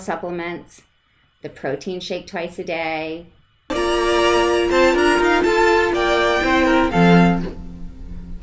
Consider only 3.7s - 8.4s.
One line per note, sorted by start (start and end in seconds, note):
3.70 4.70 A#3
3.70 6.42 F4
3.70 4.68 D5
3.70 4.71 A#5
4.70 4.94 C4
4.70 4.93 C5
4.70 4.95 A5
4.93 5.19 D4
4.93 5.42 A#4
4.93 5.22 A#5
5.19 5.44 D#4
5.19 5.42 F5
5.42 5.92 F4
5.42 5.92 A4
5.42 5.91 A5
5.92 6.41 A#3
5.92 6.43 D5
5.92 6.90 G5
6.42 6.91 C4
6.42 6.91 E4
6.42 6.65 C5
6.65 6.90 A#4
6.90 7.42 F3
6.90 7.41 C4
6.90 7.40 A4
6.90 7.39 F5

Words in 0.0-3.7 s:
supplements the protein shake twice a day,